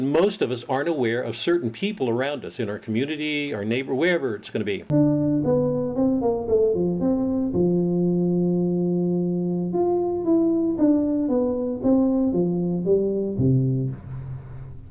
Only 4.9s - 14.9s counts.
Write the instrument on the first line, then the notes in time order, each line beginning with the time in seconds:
tuba
4.90 D4
5.44 B3
5.95 C4
6.21 A#3
6.48 A3
6.74 F3
7.00 C4
7.53 F3
9.73 F4
10.24 E4
10.78 D4
11.28 B3
11.83 C4
12.32 F3
12.85 G3
13.38 C3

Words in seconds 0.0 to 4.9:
most of us aren't aware of certain people around us in our community, our neighbor, wherever it's going to be.